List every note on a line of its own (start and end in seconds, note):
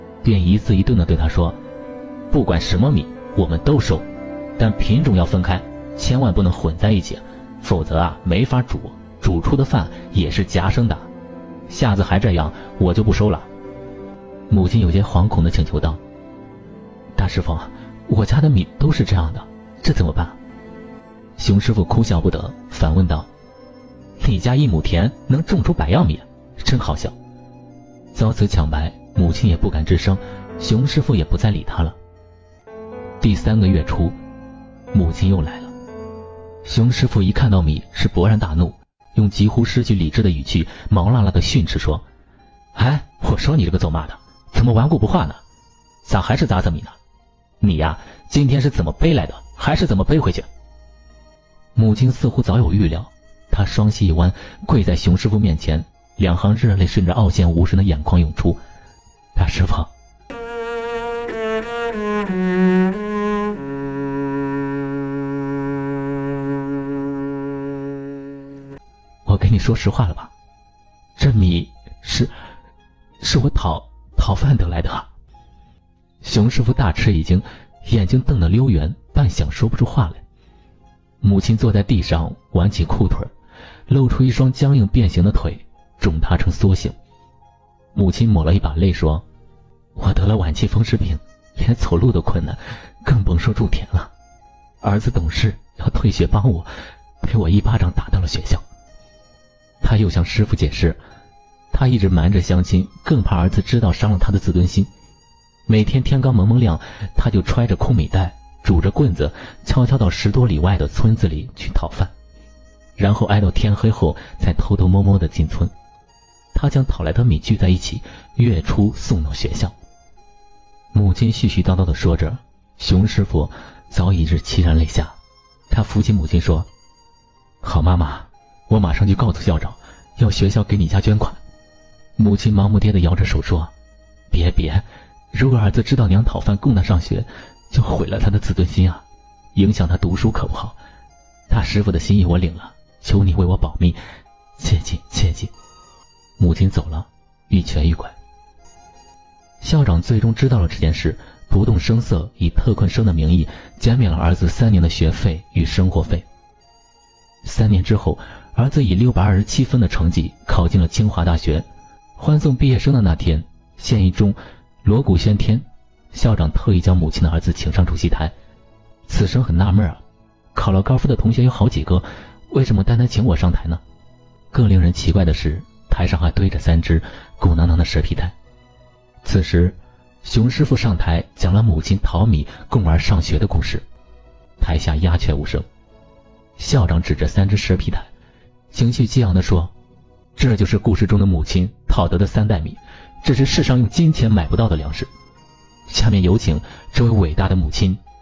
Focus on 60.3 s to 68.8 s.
60.30 61.28 A#3
61.30 61.63 A3
61.63 61.93 A#3
61.93 62.26 G#3
62.28 62.92 F#3
62.92 63.55 G#3
63.55 68.76 C#3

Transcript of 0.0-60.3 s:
便一字一顿的对他说：“不管什么米，我们都收，但品种要分开，千万不能混在一起，否则啊没法煮，煮出的饭也是夹生的。下次还这样，我就不收了。”母亲有些惶恐的请求道：“大师傅，我家的米都是这样的，这怎么办？”熊师傅哭笑不得，反问道。你家一亩田能种出百样米，真好笑。遭此抢白，母亲也不敢吱声，熊师傅也不再理他了。第三个月初，母亲又来了。熊师傅一看到米，是勃然大怒，用几乎失去理智的语气，毛辣辣的训斥说：“哎，我说你这个揍骂的，怎么顽固不化呢？咋还是杂色米呢？你呀，今天是怎么背来的，还是怎么背回去？”母亲似乎早有预料。他双膝一弯，跪在熊师傅面前，两行热泪顺着凹陷无神的眼眶涌出。大师傅，